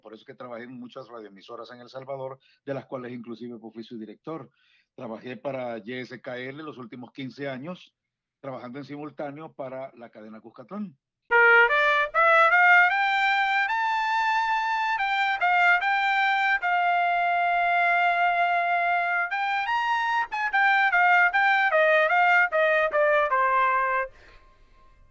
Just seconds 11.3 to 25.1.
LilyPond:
\new Staff \with { instrumentName = "trumpet" } { \time 4/4 \tempo 4 = 150 ais'4 d''4 e''4 f''4 | g''2 a''2~ | a''4~ a''16 g''4 f''4 g''8.~ | g''4~ g''16 f''2~ f''8.~ |
f''1 | g''4 ais''4. gis''8 g''4 | f''4 g''4 dis''4 f''4 | dis''4 d''4 c''2 | }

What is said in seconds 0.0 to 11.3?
por eso que trabajé en muchas radioemisoras en El Salvador, de las cuales inclusive fui su director. Trabajé para YSKL los últimos 15 años, trabajando en simultáneo para la cadena Cuscatlán.